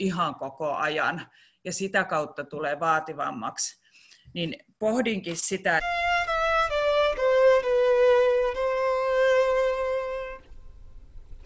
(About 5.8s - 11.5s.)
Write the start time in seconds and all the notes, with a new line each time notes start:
5.80 F5
6.27 E5
6.69 D5
7.16 C5
7.63 B4
8.54 C5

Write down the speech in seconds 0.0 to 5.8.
ihan koko ajan ja sitä kautta tulee vaativammaksi. Niin pohdinkin sitä,